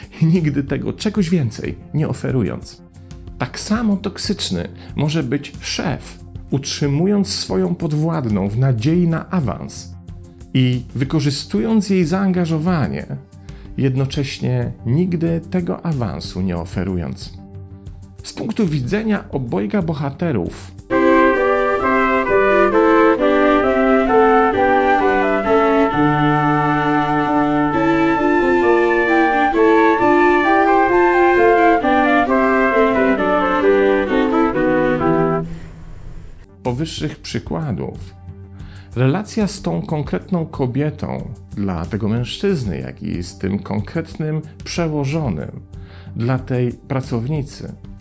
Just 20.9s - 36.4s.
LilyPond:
<<
  \new Staff \with { instrumentName = "flute" } { \time 4/4 \tempo 4 = 132 c''4 d''4 e''4 d''4 | c''4 d''4 e''4 fis''4 | g''4 fis''8 e''4. fis''4~ | fis''2. a''4~ |
a''2 g''4 a''4~ | a''4 g''4 a''8 g''8 f''4 | g''8 f''8 e''2 d''8 c''8 | b'4 a'4 b'4 g'4 | }
  \new Staff \with { instrumentName = "trumpet" } { \time 4/4 g'2 c''4 b'4 | a'4 g'2 a'4 | g'4 b'4 a'2~ | a'1~ |
a'4 d''2 cis''4 | d''4. c''2~ c''8 | d''4 c''4. b'8 a'4 | g'4 fis'8 e'8 fis'4 e'4 | }
  \new Staff \with { instrumentName = "viola" } { \time 4/4 e'4 g'2~ g'8 f'8 | e'4 d'4 c'2 | d'2 cis'4 d'4~ | d'2. e'4 |
f'2 e'8 d'8 e'4 | f'4 g'4 f'4. e'8 | d'4 g'4 c'4 d'4~ | d'4 dis'8 e'8 b2 | }
  \new Staff \with { instrumentName = "tuba" } { \time 4/4 c'4 b4 c'4 g4 | a4 b4 c'4 a4 | b4 g4 a4 d4~ | d2 d'4 cis'4 |
d'8 c'8 ais2 a4 | d'4 e'4 f'4 a4 | b4 c'4 a8 g8 fis4 | g4 c'4 dis4 e4 | }
>>